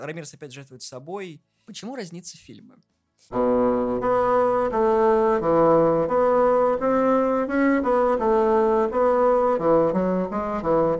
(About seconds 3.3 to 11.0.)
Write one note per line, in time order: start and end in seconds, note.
3.32 4.00 B2
4.00 4.70 B3
4.71 5.40 A3
5.40 6.07 E3
6.07 6.77 B3
6.79 7.47 C4
7.47 7.82 C#4
7.82 8.17 B3
8.18 8.88 A3
8.91 9.58 B3
9.58 9.92 E3
9.92 10.27 F#3
10.31 10.62 G#3
10.62 10.96 E3